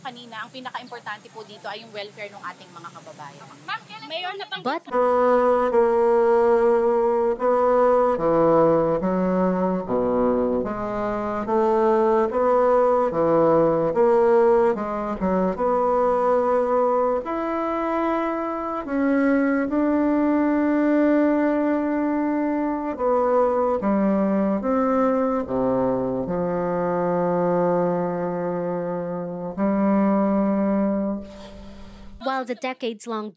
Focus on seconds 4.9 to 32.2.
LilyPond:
\new Staff \with { instrumentName = "bassoon" } { \time 4/4 \tempo 4 = 73 b4 ais2 b4 | e4 fis4 b,4 gis4 | a4 b4 e4 ais4 | gis8 fis8 b2 e'4~ |
e'4 cis'4 d'2~ | d'2 b4 g4 | c'4 c4 f2~ | f2 g2 | }